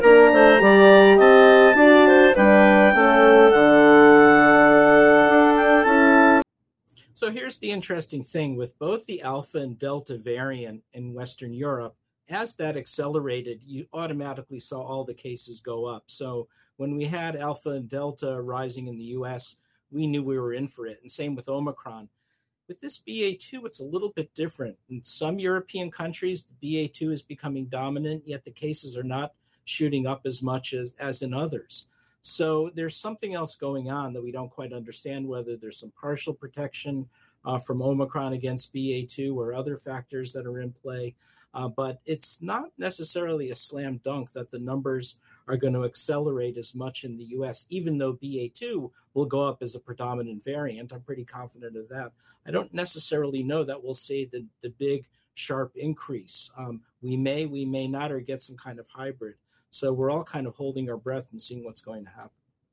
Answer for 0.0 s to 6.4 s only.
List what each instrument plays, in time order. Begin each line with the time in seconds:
0.00 bassoon A#3, horn D4, clarinet A#4 A#5
0.32 bassoon A3, clarinet C5
0.57 bassoon G3, horn G4, clarinet D5
1.16 bassoon C4, clarinet D#5 A5
1.74 bassoon D4, horn F#4, clarinet D5
2.07 clarinet C5
2.35 bassoon G3, horn D4, clarinet B4 G5
2.92 bassoon A3, horn C#4, clarinet A4
3.50 bassoon D3, horn D4, clarinet F#5
5.27 bassoon D4
5.55 clarinet G5
5.83 bassoon C#4, horn E4, clarinet A5